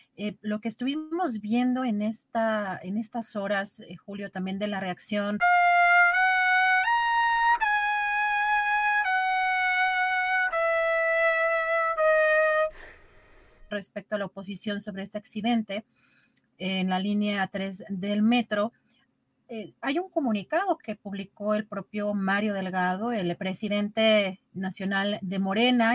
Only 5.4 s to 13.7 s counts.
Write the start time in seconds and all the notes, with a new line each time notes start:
5.40 F5
6.13 F#5
6.84 A#5
7.60 G#5
9.04 F#5
10.52 E5
11.97 D#5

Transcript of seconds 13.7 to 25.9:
respecto a la oposición sobre este accidente, en la línea 3 del metro. Eh, hay un comunicado que publicó el propio Mario Delgado, el presidente nacional de Morena,